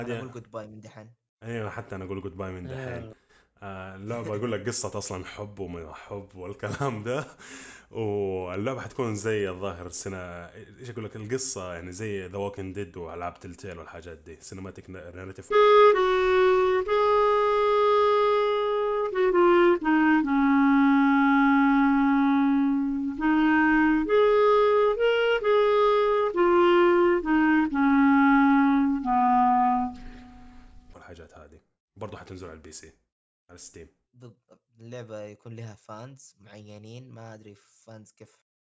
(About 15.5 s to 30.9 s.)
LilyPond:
\new Staff \with { instrumentName = "clarinet" } { \time 4/4 \tempo 4 = 133 gis'4 fis'2 gis'4~ | gis'1 | fis'8 f'4 dis'4 cis'4.~ | cis'1~ |
cis'4 dis'2 gis'4~ | gis'4 ais'4 gis'2 | f'2 dis'4 cis'4~ | cis'2 b2 | }